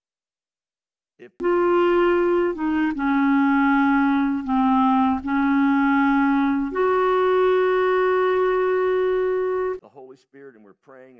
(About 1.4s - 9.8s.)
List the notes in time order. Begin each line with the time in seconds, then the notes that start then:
1.40 F4
2.54 D#4
2.95 C#4
4.43 C4
5.23 C#4
6.71 F#4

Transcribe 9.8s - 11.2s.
the Holy Spirit and we're praying,